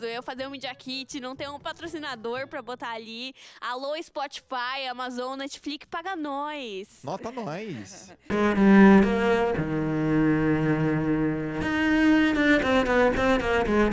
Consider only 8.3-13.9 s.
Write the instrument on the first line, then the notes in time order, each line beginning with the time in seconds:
cello
8.30 G#3
8.56 G3
9.03 A#3
9.57 D#3
11.61 D#4
12.35 D4
12.62 C4
12.86 B3
13.16 C4
13.40 A#3
13.66 G#3